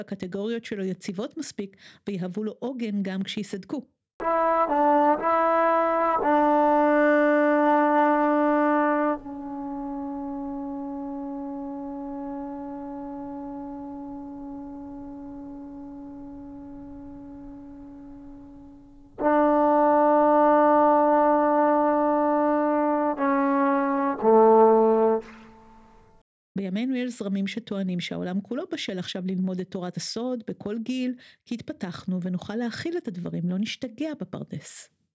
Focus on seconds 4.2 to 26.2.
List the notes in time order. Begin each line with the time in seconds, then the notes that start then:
4.20 E4
4.68 D4
5.19 E4
6.22 D4
9.18 C#4
19.20 D4
23.17 C#4
24.22 A3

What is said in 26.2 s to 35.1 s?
בימינו יש זרמים שטוענים שהעולם כולו בשל עכשיו ללמוד את תורת הסוד בכל גיל, כי התפתחנו ונוכל להכיל את הדברים, לא נשתגע בפרדס.